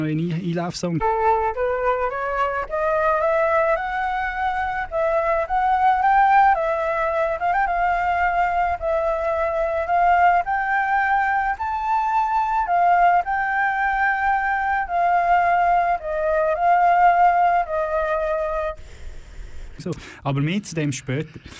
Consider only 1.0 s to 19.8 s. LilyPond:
\new Staff \with { instrumentName = "flute" } { \time 4/4 \tempo 4 = 108 a'4 b'4 cis''4 dis''4 | e''4 fis''2 e''4 | fis''4 g''4 e''4. f''16 g''16 | f''2 e''2 |
f''4 g''2 a''4~ | a''4 f''4 g''2~ | g''4 f''2 dis''4 | f''2 dis''2 | }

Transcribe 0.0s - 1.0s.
neuen Ein- Einlaufsong.